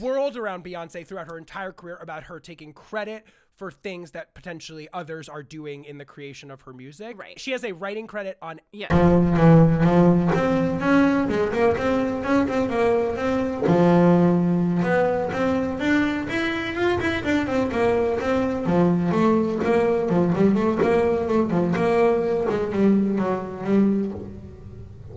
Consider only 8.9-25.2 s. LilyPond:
\new Staff \with { instrumentName = "double bass" } { \time 4/4 \tempo 4 = 126 f4 e4 f4 c'4 | cis'4 gis8 ais8 c'4 cis'8 c'8 | ais4 c'4 f2~ | f8 b4 c'4 d'4 e'8~ |
e'8 f'8 e'8 d'8 c'8 ais4 c'8~ | c'8 f4 a4 ais4 f8 | g8 a8 ais4 a8 f8 ais4~ | ais8 gis8 g4 fis4 g4 | }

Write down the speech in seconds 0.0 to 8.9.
whirled around Beyonce throughout her entire career about her taking credit for things that potentially others are doing in the creation of her music. Right. She has a writing credit on Yes.